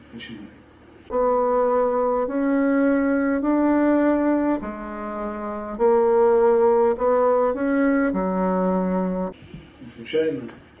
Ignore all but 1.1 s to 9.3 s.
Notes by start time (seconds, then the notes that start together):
1.10 B3
2.27 C#4
3.41 D4
4.61 G#3
5.77 A#3
6.97 B3
7.54 C#4
8.13 F#3